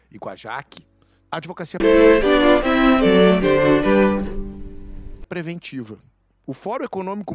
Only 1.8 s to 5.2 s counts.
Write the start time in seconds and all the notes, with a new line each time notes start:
1.80 A3 E4 A4 C5
2.21 B3 D4 G4 D5
2.41 F4
2.61 C4 E4 E5
3.00 F#3 A4 D5
3.24 A3
3.41 D3 D4 G4 C5
3.63 F#4
3.82 G3 G4 B4